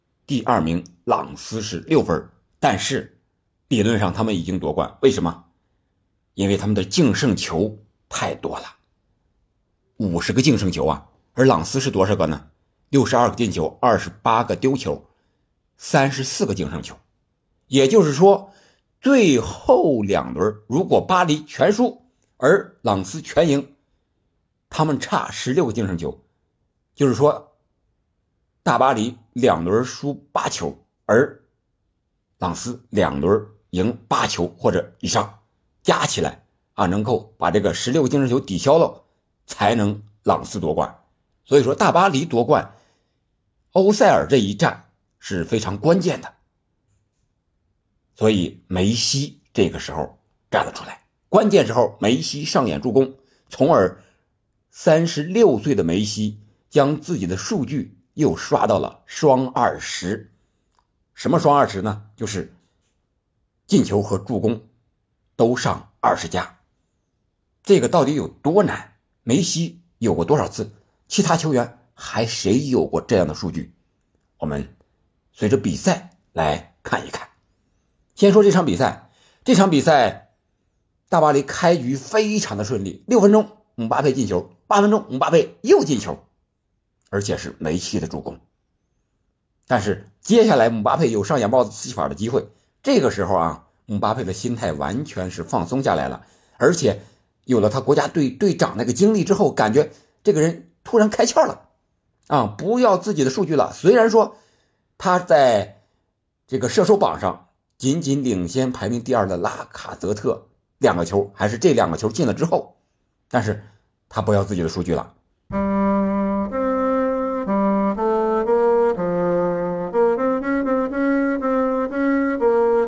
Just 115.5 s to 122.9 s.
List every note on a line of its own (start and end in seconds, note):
115.51 116.50 G3
116.50 117.46 C4
117.46 117.95 G3
117.96 118.45 A3
118.45 118.94 A#3
118.96 119.92 F3
119.92 120.16 A#3
120.16 120.40 C4
120.40 120.64 C#4
120.64 120.89 C4
120.90 121.39 C#4
121.40 121.89 C4
121.89 122.39 C#4
122.39 122.87 A#3